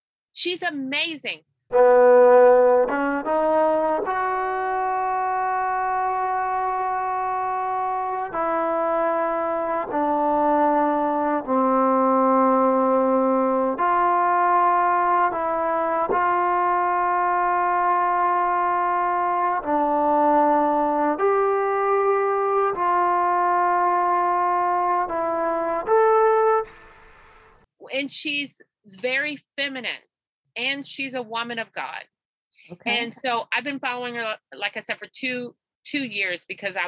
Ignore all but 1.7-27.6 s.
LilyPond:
\new Staff \with { instrumentName = "trombone" } { \time 4/4 \tempo 4 = 77 b4. cis'8 dis'4 fis'4~ | fis'1~ | fis'8 e'2 d'4.~ | d'8 c'2. f'8~ |
f'4. e'4 f'4.~ | f'2. d'4~ | d'4 g'2 f'4~ | f'2 e'4 a'4 | }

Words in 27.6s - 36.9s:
And she's very feminine. And she's a woman of God. Okay. And so I've been following her, like I said, for two two years because I